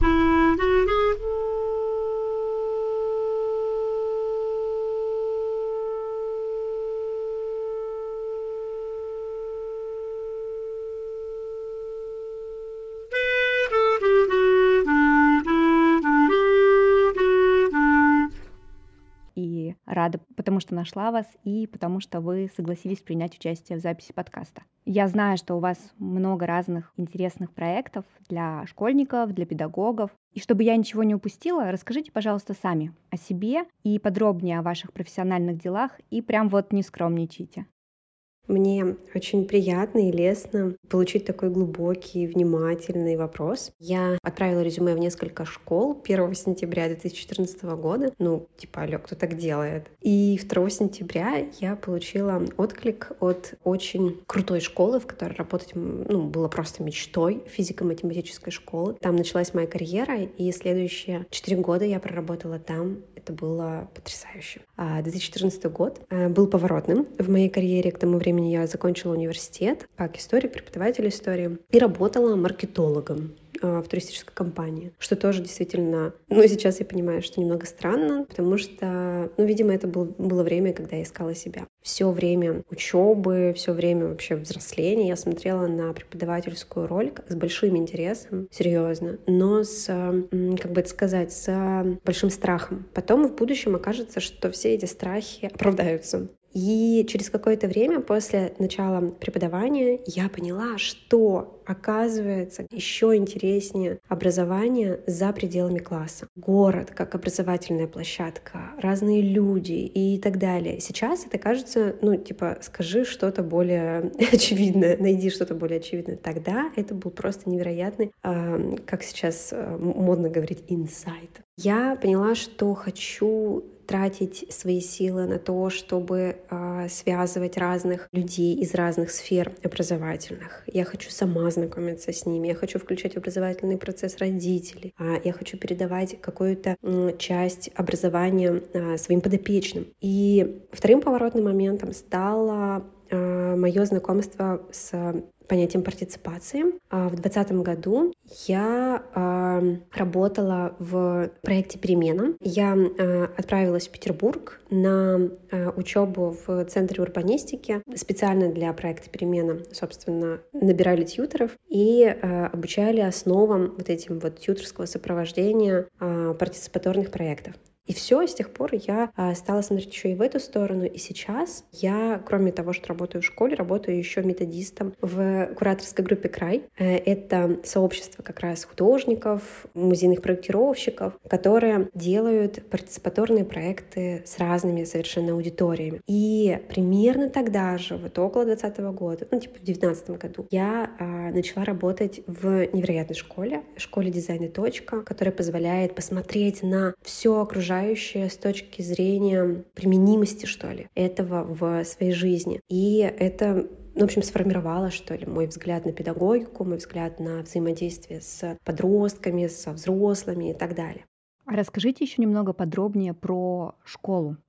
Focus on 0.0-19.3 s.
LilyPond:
\new Staff \with { instrumentName = "clarinet" } { \time 4/4 \tempo 4 = 105 e'4 fis'8 gis'8 a'2~ | a'1~ | a'1~ | a'1~ |
a'1~ | a'2. b'4 | a'8 g'8 fis'4 d'4 e'4 | d'8 g'4. fis'4 d'4 | }